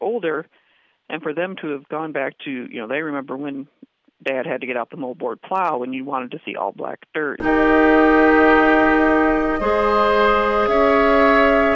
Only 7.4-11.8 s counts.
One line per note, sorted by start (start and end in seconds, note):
7.40 9.60 D#3
7.40 9.58 D#4
7.40 9.60 G4
7.40 10.67 D#5
9.60 10.67 G#3
9.60 11.75 G#4
9.60 10.69 C5
10.67 11.75 C#4
10.67 11.75 C#5
10.67 11.75 E5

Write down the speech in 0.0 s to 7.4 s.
older and for them to have gone back to you know they remember when dad had to get out the moldboard plow and you wanted to see all black dirt